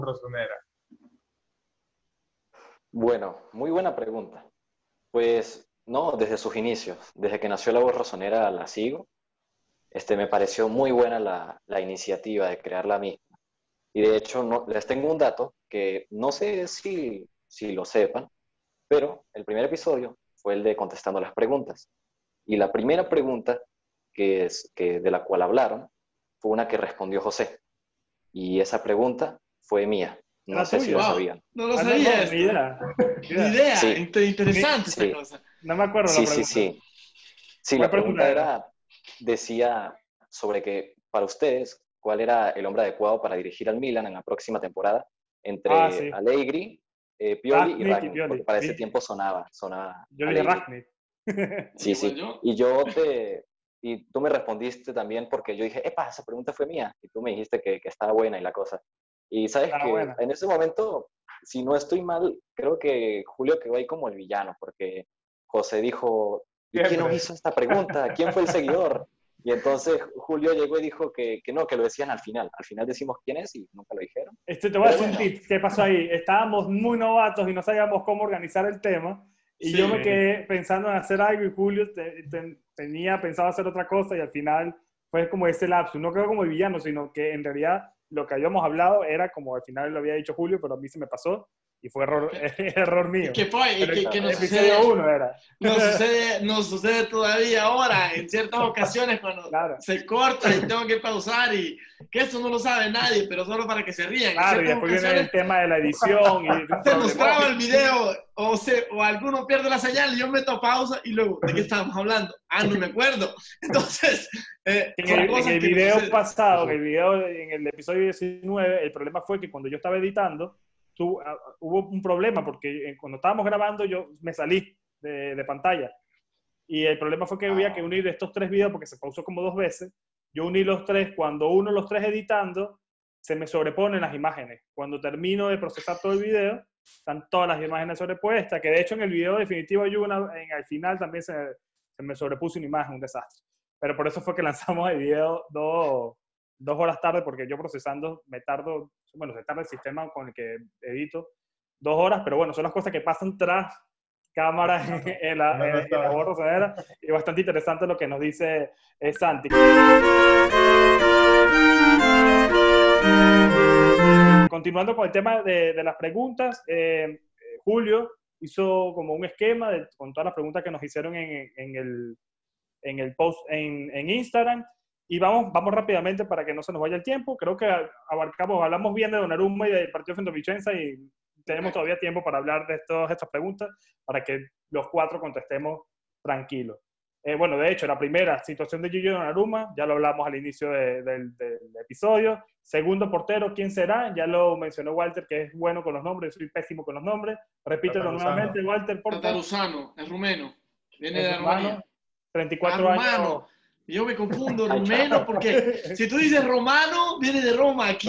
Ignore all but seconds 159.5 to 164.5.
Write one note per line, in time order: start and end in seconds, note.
159.50 159.99 C4
159.50 159.99 D#4
159.50 159.75 G4
159.50 160.02 C5
159.75 159.99 A4
159.99 160.49 A#3
159.99 160.49 F4
159.99 160.49 A#4
159.99 160.49 C#5
160.49 160.99 A3
160.49 160.99 F#4
160.49 161.00 C5
160.49 160.98 D#5
160.98 161.49 A#3
160.98 161.49 F4
160.98 161.98 A#4
160.98 161.48 D5
161.49 161.99 D#4
161.49 161.76 D#4
161.49 161.98 G5
161.77 162.01 D4
161.98 162.49 A3
161.98 162.48 C4
161.98 162.48 C5
161.98 162.23 F5
162.26 162.51 D#5
162.48 163.00 A#3
162.48 162.98 F4
162.48 163.97 A#4
162.54 163.01 D5
163.00 163.51 G3
163.00 163.50 D#4
163.00 163.48 D#5
163.48 163.97 D#3
163.48 164.00 G4
163.48 164.47 C5
163.97 164.47 F3
163.97 164.25 F4
163.97 164.47 A4
164.25 164.47 D#4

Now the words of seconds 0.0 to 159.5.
rosonera. Bueno, muy buena pregunta. Pues no, desde sus inicios, desde que nació la voz rosonera la sigo. Este, me pareció muy buena la, la iniciativa de crear la misma. Y de hecho, no, les tengo un dato que no sé si, si lo sepan, pero el primer episodio fue el de contestando las preguntas. Y la primera pregunta que, es, que de la cual hablaron fue una que respondió José. Y esa pregunta fue mía. No ah, sé si lo sabían. No lo ah, sabía. ni idea. Ni idea. Interesante esta cosa. No me acuerdo. Sí, la sí, sí. Sí, la pregunta era, decía sobre que para ustedes, ¿cuál era el hombre adecuado para dirigir al Milan en la próxima temporada? Entre ah, Allegri, eh, Pioli y Ragni, porque para ese tiempo sonaba. sonaba yo. Sí, sí. Y yo te, y tú me respondiste también porque yo dije, epa, esa pregunta fue mía. Y tú me dijiste que, que estaba buena y la cosa. Y sabes que en ese momento, si no estoy mal, creo que Julio quedó ahí como el villano, porque José dijo, ¿y quién nos hizo esta pregunta? ¿Quién fue el seguidor? Y entonces Julio llegó y dijo que, que, no, que lo decían al final. Al final decimos quién es y nunca lo dijeron. Este, te voy a decir un tip. ¿Qué pasó ahí? Estábamos muy novatos y no sabíamos cómo organizar el tema. Y yo me quedé pensando en hacer algo y Julio tenía pensado hacer otra cosa y al final fue como ese lapso. No creo como el villano, sino que en realidad lo que habíamos hablado era como al final lo había dicho Julio, pero a mí se me pasó y fue error, error mío. ¿Qué fue? ¿Qué, que, nos sucede, uno era. Nos sucede, nos sucede todavía ahora, en ciertas ocasiones, cuando se corta y tengo que pausar y que eso no lo sabe nadie, pero solo para que se rían. Claro, y después viene el tema de la edición. Y se nos traba el video o, se, o alguno pierde la señal y yo meto pausa y luego, ¿de qué estábamos hablando? Ah, no me acuerdo. Entonces... Eh, en, el, en el video pasado, en el video, en el episodio 19, el problema fue que cuando yo estaba editando, Ah, hubo un problema porque eh, cuando estábamos grabando yo me salí de, pantalla. Y el problema fue que había que ah. unir estos tres videos porque se pausó como dos veces. Yo uní los tres, cuando uno los tres editando, se me sobreponen las imágenes. Cuando termino de procesar todo el video, están todas las imágenes sobrepuestas, que de hecho en el video definitivo hay una, en, al final también se, se, me sobrepuso una imagen, un desastre. Pero por eso fue que lanzamos el video dos, dos horas tarde, porque yo procesando me tardo bueno, se tarda el sistema con el que edito dos horas, pero bueno, son las cosas que pasan tras cámara en, la, en, la y bastante interesante lo que nos dice eh, Santi.